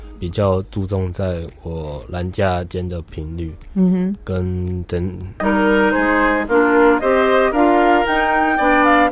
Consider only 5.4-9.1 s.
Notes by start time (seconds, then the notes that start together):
5.40 G3 D#4 A#4
5.91 G#4 C5
5.97 G#3
6.47 A#3 D4 F4 A#4
6.99 C4 G4 C5 D#5
7.51 D4 F4 A#4 F5
8.05 D#4 G5
8.57 B3 D4 D5
8.84 F5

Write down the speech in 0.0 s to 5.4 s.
比较注重在我栏架间的频率，嗯哼，跟整